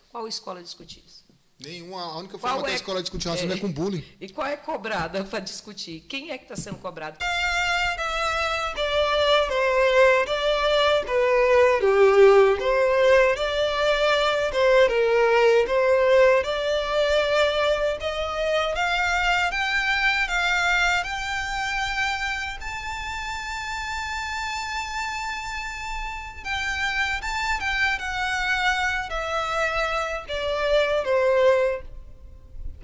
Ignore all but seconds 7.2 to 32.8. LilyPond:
\new Staff \with { instrumentName = "violin" } { \time 4/4 \tempo 4 = 78 f''4 e''4 d''4 c''4 | d''4 b'4 g'4 c''4 | d''4. c''8 ais'4 c''4 | d''2 dis''4 f''4 |
g''4 f''4 g''2 | a''1~ | a''4 g''4 a''8 g''8 fis''4~ | fis''8 e''4. d''4 c''4 | }